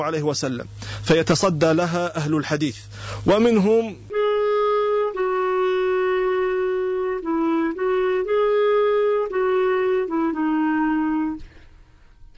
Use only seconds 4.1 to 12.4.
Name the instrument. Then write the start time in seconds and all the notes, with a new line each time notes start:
clarinet
4.10 G#4
5.13 F#4
7.22 E4
7.74 F#4
8.24 G#4
9.30 F#4
10.07 E4
10.33 D#4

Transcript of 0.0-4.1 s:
عليه وسلم فيتصدى لها أهل الحديث. ومنهم